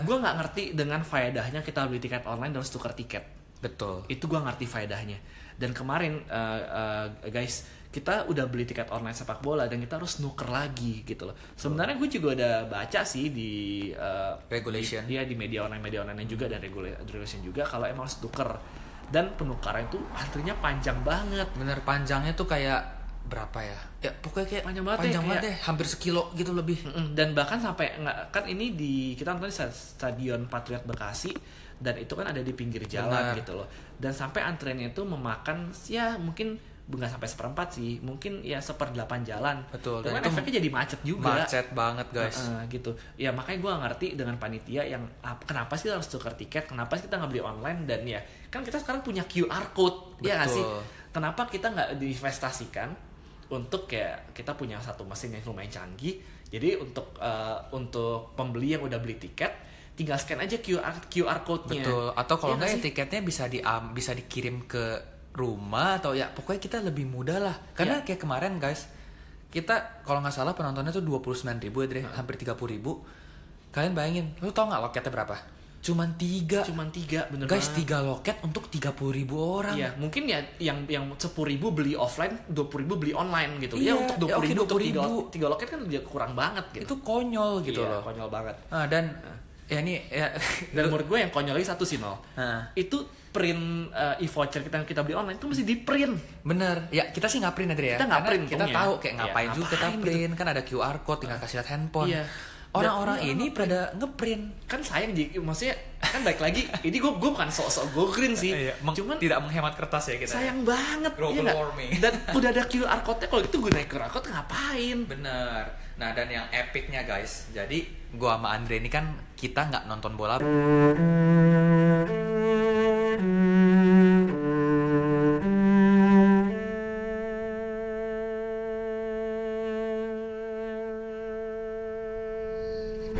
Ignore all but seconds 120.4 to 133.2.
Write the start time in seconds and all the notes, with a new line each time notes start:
120.40 D3
120.97 E3
122.07 A3
123.18 F#3
124.30 D3
125.41 G3
126.49 A3